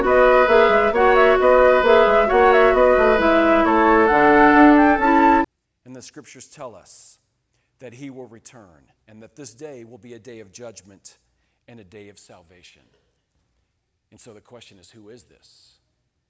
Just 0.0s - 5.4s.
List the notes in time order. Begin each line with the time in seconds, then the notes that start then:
0.00 B3 F#4 B4
0.06 D#5
0.47 A#3 G#4 E5
0.69 G#3
0.91 A#3 F#4 C#5 F#5
1.15 E5
1.39 B3 B4 D#5
1.82 A#3 G#4 E5
2.06 G#3
2.25 A#3 F#4 C#5 F#5
2.52 E5
2.73 B3 B4 D#5
2.97 A3
3.17 G#3 E4 E5
3.64 A3 A4 C#5
4.07 D3 D4 F#5
4.54 D4
4.77 G5
4.98 C#4 E4 A5